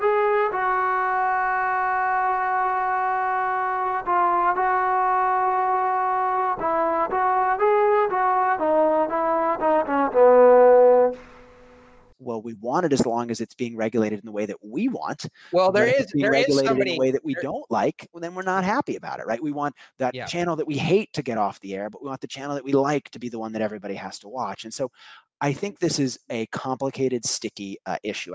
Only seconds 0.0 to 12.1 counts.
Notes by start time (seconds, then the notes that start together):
0.00 G#4
0.52 F#4
4.05 F4
4.56 F#4
6.59 E4
7.10 F#4
7.59 G#4
8.09 F#4
8.59 D#4
9.09 E4
9.60 D#4
9.86 C#4
10.12 B3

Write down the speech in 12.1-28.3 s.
Well, we want it as long as it's being regulated in the way that we want. Well, there is being there regulated is somebody in a way that we there, don't like. Well, then we're not happy about it, right? We want that yeah. channel that we hate to get off the air, but we want the channel that we like to be the one that everybody has to watch. And so, I think this is a complicated, sticky uh, issue.